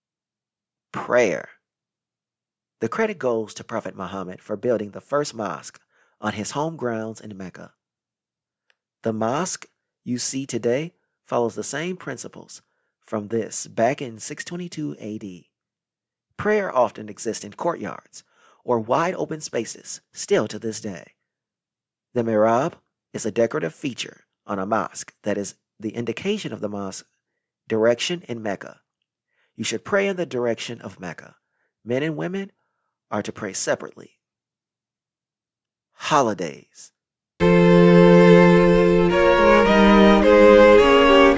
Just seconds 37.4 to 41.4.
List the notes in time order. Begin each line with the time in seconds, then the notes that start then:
37.40 F3 F4 A4 C5
39.09 A#3 A#4 C#5
39.37 G#3
39.65 G3 D#4 D#5
40.22 G#3 G#4 C5
40.78 A#3 C#4 C#5
41.07 G4